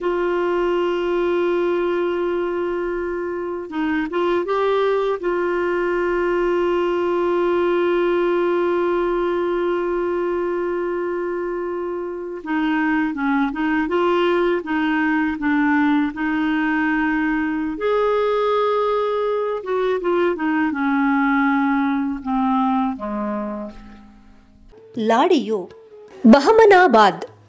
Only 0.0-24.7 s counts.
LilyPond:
\new Staff \with { instrumentName = "clarinet" } { \time 4/4 \tempo 4 = 81 f'1~ | f'4 dis'8 f'8 g'4 f'4~ | f'1~ | f'1~ |
f'8. dis'4 cis'8 dis'8 f'4 dis'16~ | dis'8. d'4 dis'2~ dis'16 | gis'2~ gis'8 fis'8 f'8 dis'8 | cis'2 c'4 gis4 | }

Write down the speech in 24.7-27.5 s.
ಲಾಡಿಯು ಬಹಮನಾಬಾದ್